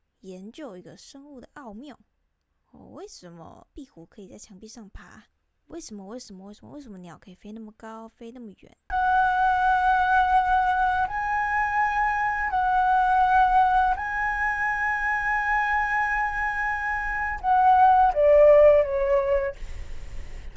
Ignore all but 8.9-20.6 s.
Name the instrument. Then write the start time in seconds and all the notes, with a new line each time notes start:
flute
8.90 F#5
11.07 G#5
12.49 F#5
13.96 G#5
17.40 F#5
18.13 D5
18.83 C#5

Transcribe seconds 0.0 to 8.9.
研究一个生物的奥妙哦，为什么壁虎可以在墙壁上爬？为什么？为什么？为什么？为什么鸟可以飞那么高，飞那么远？